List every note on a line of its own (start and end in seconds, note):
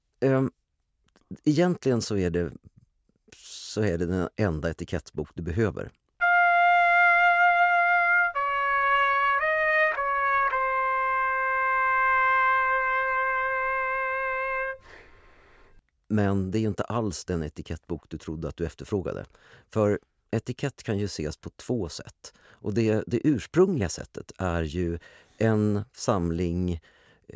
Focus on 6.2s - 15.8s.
6.20 8.34 F5
8.34 9.39 C#5
9.39 9.93 D#5
9.96 10.50 C#5
10.51 14.79 C5